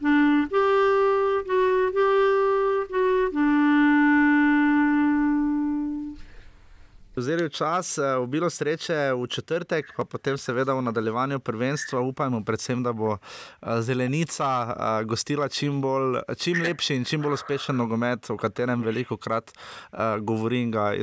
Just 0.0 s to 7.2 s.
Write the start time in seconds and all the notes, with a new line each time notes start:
0.00 D4
0.50 G4
1.45 F#4
1.92 G4
2.89 F#4
3.31 D4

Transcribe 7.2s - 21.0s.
vzeli čas, eh, v bilo sreče v četrtek, pa potem seveda v nadaljevanju prvenstva. Upajmo predvsem, da bo eh, zelenica eh, gostila čim, bolj, čim lepši in čim bolj uspešen nogomet, o katerem veliko krat govorim. Ga